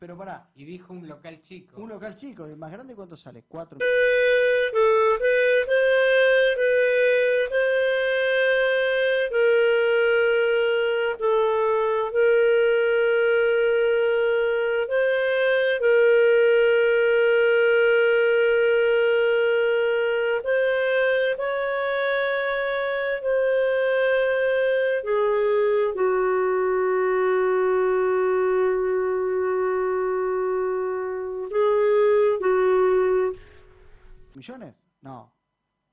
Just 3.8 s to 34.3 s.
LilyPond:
\new Staff \with { instrumentName = "clarinet" } { \time 4/4 \tempo 4 = 65 b'4 a'8 b'8 c''4 b'4 | c''2 ais'2 | a'4 ais'2. | c''4 ais'2.~ |
ais'2 c''4 cis''4~ | cis''4 c''2 gis'4 | fis'1~ | fis'2 gis'4 fis'4 | }